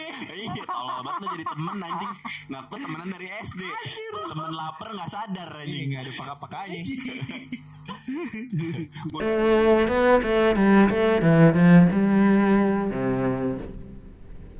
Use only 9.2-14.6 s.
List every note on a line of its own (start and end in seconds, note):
9.20 9.87 A3
9.87 10.21 B3
10.23 10.55 A3
10.55 10.89 G3
10.89 11.22 A3
11.22 11.54 E3
11.54 11.88 F3
11.91 12.90 G3
12.90 13.58 C3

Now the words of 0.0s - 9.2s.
ya. Iya, kalau banget lo jadi temen anjing. Ngaku temenan dari SD. Temen lapar gak sadar Iya anjing. nggak ada pakai-pakainya. Gue